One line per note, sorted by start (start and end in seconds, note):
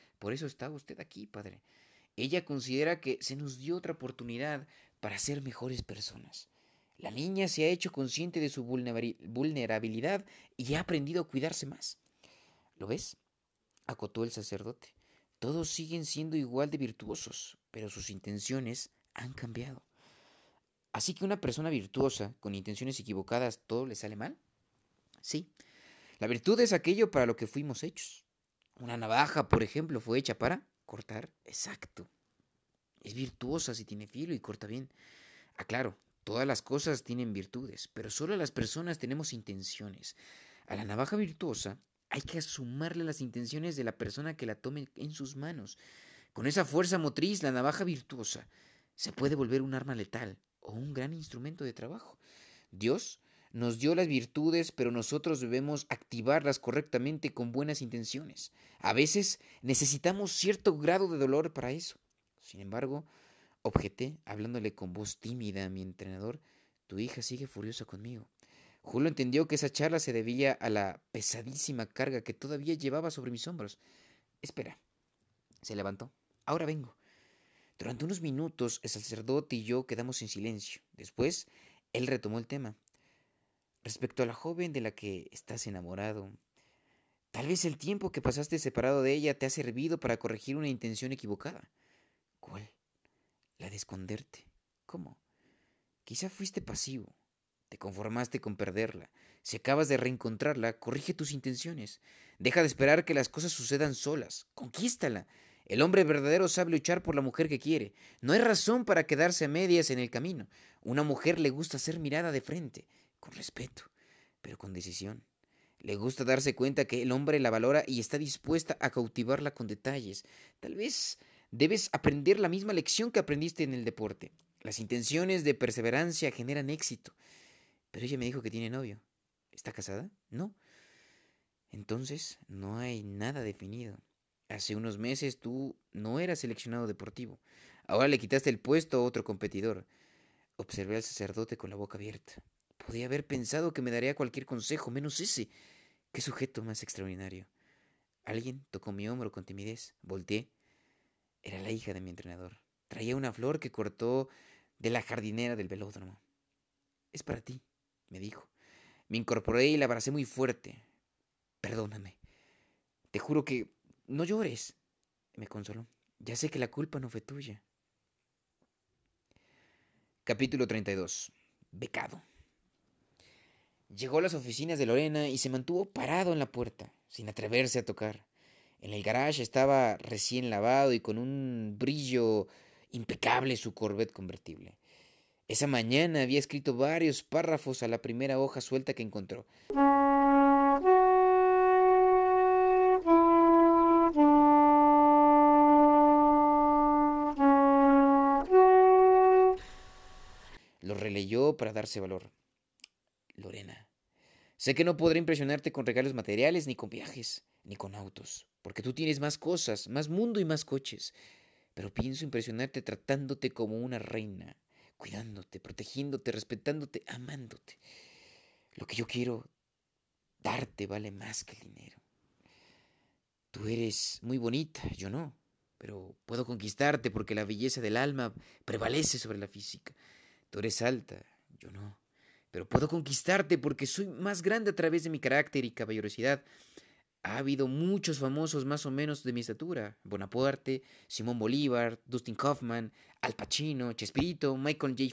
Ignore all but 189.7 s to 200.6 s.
189.70 190.79 C#4
190.80 192.98 F#4
193.01 194.10 E4
194.11 197.34 D4
197.34 198.43 C#4
198.46 199.55 F#4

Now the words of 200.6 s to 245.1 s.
Los releyó para darse valor. Lorena, sé que no podré impresionarte con regalos materiales, ni con viajes, ni con autos, porque tú tienes más cosas, más mundo y más coches. Pero pienso impresionarte tratándote como una reina, cuidándote, protegiéndote, respetándote, amándote. Lo que yo quiero darte vale más que el dinero. Tú eres muy bonita, yo no, pero puedo conquistarte porque la belleza del alma prevalece sobre la física. Tú eres alta, yo no, pero puedo conquistarte porque soy más grande a través de mi carácter y caballerosidad. Ha habido muchos famosos más o menos de mi estatura. Bonaparte, Simón Bolívar, Dustin Hoffman, Al Pacino, Chespirito, Michael J.